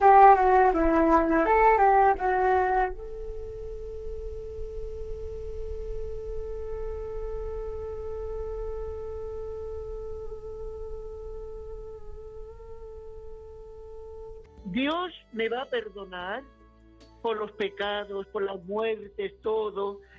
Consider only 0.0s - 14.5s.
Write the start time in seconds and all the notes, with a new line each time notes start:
0.00 G4
0.35 F#4
0.73 E4
1.45 A4
1.77 G4
2.18 F#4
2.89 A4